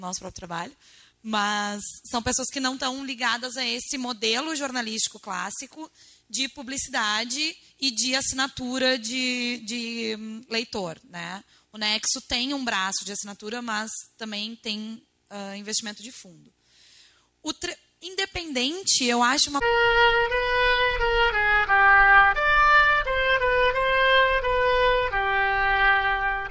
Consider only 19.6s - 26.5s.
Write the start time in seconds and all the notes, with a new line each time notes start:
19.61 A#4
20.30 B4
20.99 A#4
21.32 G#4
21.67 G4
22.35 D5
23.05 C5
23.40 B4
23.73 C5
24.42 B4
25.11 G4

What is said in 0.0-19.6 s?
nosso próprio trabalho, mas são pessoas que não estão ligadas a esse modelo jornalístico clássico de publicidade e de assinatura de, de hum, leitor, né? O Nexo tem um braço de assinatura, mas também tem uh, investimento de fundo. O independente, eu acho uma